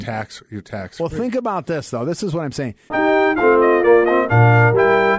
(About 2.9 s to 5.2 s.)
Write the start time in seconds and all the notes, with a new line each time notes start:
2.90 D#4 G4 G5
3.34 A3 C4 F4 F5
3.60 D#5
3.83 A#3 D5
4.05 C4 D#5
4.28 A#2 D4 A#4 F5
4.72 G3 E4 G5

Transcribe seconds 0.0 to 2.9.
tax your tax. Well, think about this though. This is what I'm saying.